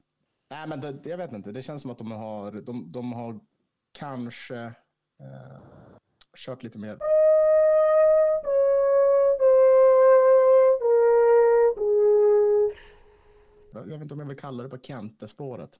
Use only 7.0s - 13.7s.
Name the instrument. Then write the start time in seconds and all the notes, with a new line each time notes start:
horn
7.00 D#5
8.43 C#5
9.39 C5
10.80 A#4
11.77 G#4